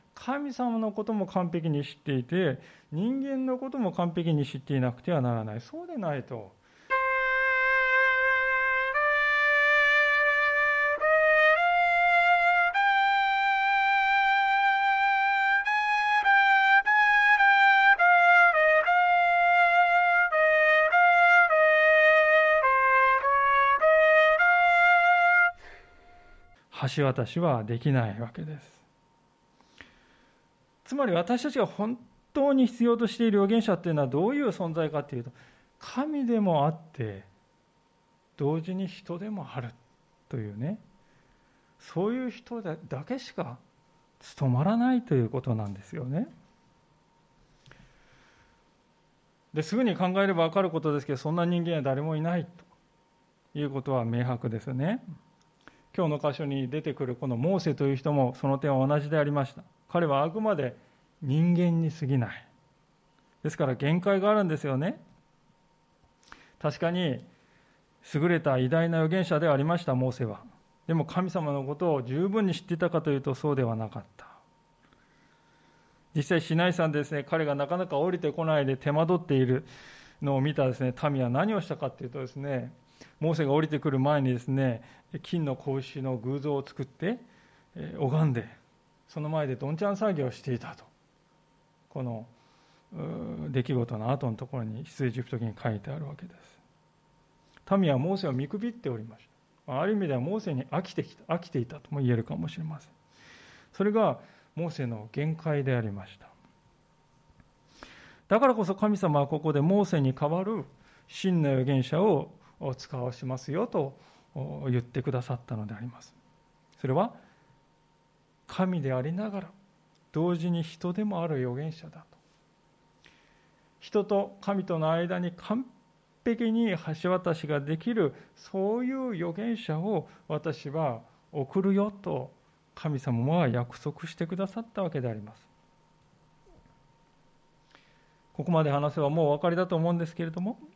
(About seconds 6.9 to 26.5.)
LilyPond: \new Staff \with { instrumentName = "trumpet" } { \time 4/4 \tempo 4 = 103 c''2.~ c''8 d''8~ | d''2. dis''4 | f''2 g''2~ | g''2. gis''4 |
g''4 gis''4 g''4 f''4 | dis''8 f''2~ f''8 dis''4 | f''4 dis''2 c''4 | cis''4 dis''4 f''2 | }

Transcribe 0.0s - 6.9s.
神様のことも完璧に知っていて、人間のことも完璧に知っていなくてはならない。そうでないと、